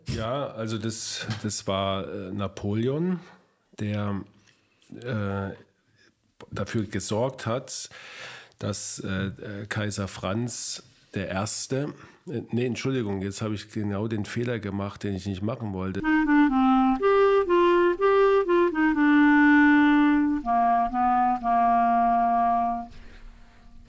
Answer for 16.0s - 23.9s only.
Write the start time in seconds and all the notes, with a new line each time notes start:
16.00 D#4
16.25 D4
16.48 C4
16.99 G4
17.46 F4
17.98 G4
18.45 F4
18.71 D#4
18.93 D4
20.42 A#3
20.90 B3
21.41 A#3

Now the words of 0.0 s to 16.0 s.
Ja, also das, das war äh, Napoleon, der äh, dafür gesorgt hat, dass äh, äh, Kaiser Franz der Erste, nee, Entschuldigung, jetzt habe ich genau den Fehler gemacht, den ich nicht machen wollte.